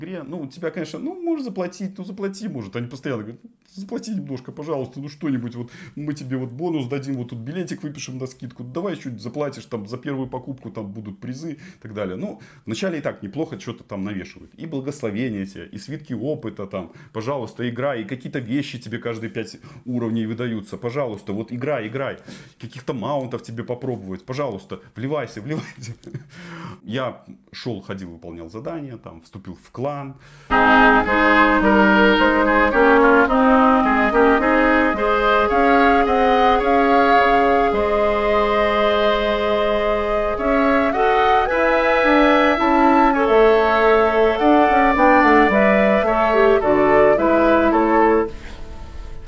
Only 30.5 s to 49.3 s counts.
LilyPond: <<
  \new Staff \with { instrumentName = "flute" } { \time 4/4 \tempo 4 = 108 gis'4 c''4 ais'4 c''4 | cis''4 dis''2.~ | dis''4 f''4 fis''4 f''4~ | f''4 dis''2.~ |
dis''4.~ dis''16 e''4 fis''4 gis''16~ | gis''4.~ gis''16 a''4 gis''16 e''4~ | e''4 fis''4 g''8 fis''8 e''4~ | e''4 d''4 e''4 cis''4 | }
  \new Staff \with { instrumentName = "oboe" } { \time 4/4 dis'4 gis'4 ais'4. gis'8 | g'8 f'8 dis'4 gis'8 g'8 gis'4 | c''4 cis''4 dis''4 cis''4~ | cis''4 c''2.~ |
c''4.~ c''16 cis''4 dis''4 e''16~ | e''2~ e''8. cis''4~ cis''16~ | cis''4 d''2. | cis''4 a'4 b'4 a'4 | }
  \new Staff \with { instrumentName = "clarinet" } { \time 4/4 c'4 dis'2. | cis'4 c'4. cis'8 dis'4 | gis'1~ | gis'1~ |
gis'2~ gis'8. a'4 b'16~ | b'4.~ b'16 e'4 a'4~ a'16~ | a'2 d'4 b'4 | a'8 g'8 fis'4 e'2 | }
  \new Staff \with { instrumentName = "bassoon" } { \time 4/4 gis,4 gis4 g4 gis4 | ais4 c'4 gis8 ais8 c'4 | gis4 cis'4 c'4 cis'4 | cis4 gis2.~ |
gis4.~ gis16 cis'4 fis'4 e'16~ | e'8. d'4 cis'4~ cis'16 a4~ | a4 d'8 cis'8 b8 a8 g4 | a4 d4 gis4 a4 | }
>>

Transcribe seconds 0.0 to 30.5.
игре, ну, у тебя, конечно, ну, можешь заплатить, ну, заплати, может. Они постоянно говорят, заплати немножко, пожалуйста, ну, что-нибудь, вот, мы тебе вот бонус дадим, вот тут билетик выпишем на скидку, давай чуть заплатишь, там, за первую покупку, там, будут призы и так далее. Ну, вначале и так неплохо что-то там навешивают. И благословения тебе, и свитки опыта, там, пожалуйста, играй, и какие-то вещи тебе каждые пять уровней выдаются, пожалуйста, вот играй, играй, каких-то маунтов тебе попробуй попробовать, пожалуйста, вливайся, вливайся. Я шел, ходил, выполнял задания, там, вступил в клан.